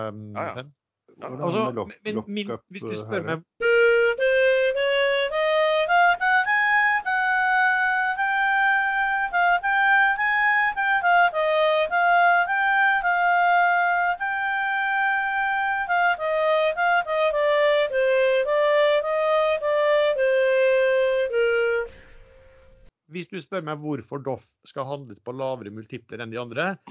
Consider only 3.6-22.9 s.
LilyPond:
\new Staff \with { instrumentName = "clarinet" } { \time 4/4 \tempo 4 = 105 ais'4 c''4 cis''4 dis''4 | f''8 fis''8 gis''4 fis''2 | g''2 f''8 g''4 gis''8~ | gis''8 g''8 f''8 dis''4 f''4 g''8~ |
g''8 f''2 g''4.~ | g''4. f''8 dis''4 f''8 dis''8 | d''4 c''4 d''4 dis''4 | d''4 c''2 ais'4 | }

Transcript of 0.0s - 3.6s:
Ja, ja. Ja, altså, men, min, hvis du spør meg